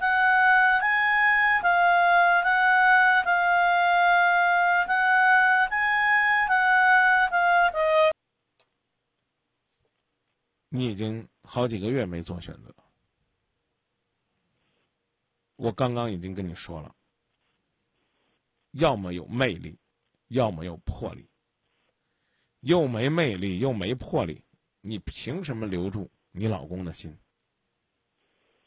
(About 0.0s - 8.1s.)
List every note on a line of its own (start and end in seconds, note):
0.00 0.80 F#5
0.80 1.61 G#5
1.62 2.43 F5
2.43 3.24 F#5
3.24 4.86 F5
4.87 5.68 F#5
5.69 6.48 G#5
6.48 7.29 F#5
7.30 7.71 F5
7.72 8.12 D#5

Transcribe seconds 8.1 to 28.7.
你已经好几个月没做选择，我刚刚已经跟你说了，要么有魅力，要么有魄力。又没魅力又没魄力，你凭什么留住你老公的心？